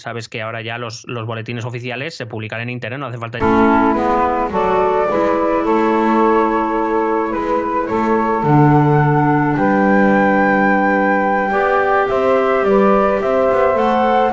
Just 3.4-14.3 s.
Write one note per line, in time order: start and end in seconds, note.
3.40 3.94 A3
3.40 3.95 C#4
3.40 4.50 E4
3.40 3.93 A4
3.93 4.50 G#3
3.93 4.50 B3
3.93 4.49 B4
4.50 5.06 F#3
4.50 5.06 F#4
4.50 5.07 A4
4.50 5.65 D5
5.09 5.65 G#3
5.09 8.45 E4
5.09 5.63 B4
5.63 7.33 A3
5.63 7.29 A4
5.63 7.33 C#5
7.29 7.89 G#3
7.29 7.85 B4
7.29 7.86 B4
7.86 8.43 A3
7.86 9.57 A4
7.86 8.42 C#5
8.43 9.55 D3
8.43 11.51 D4
8.43 9.56 F#5
9.56 11.51 G3
9.56 11.50 B4
9.56 12.08 G5
11.50 12.07 B3
11.50 13.74 G4
11.50 12.06 D5
12.08 12.62 C4
12.08 12.65 C5
12.08 12.64 E5
12.62 13.19 G3
12.62 13.22 B4
12.62 13.20 D5
13.21 13.50 C4
13.21 14.32 C5
13.21 13.77 E5
13.52 13.75 B3
13.74 14.31 A3
13.74 14.31 A4
13.74 14.32 F#5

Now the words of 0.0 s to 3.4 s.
Sabes que ahora ya los, los boletines oficiales se publican en internet, no hace falta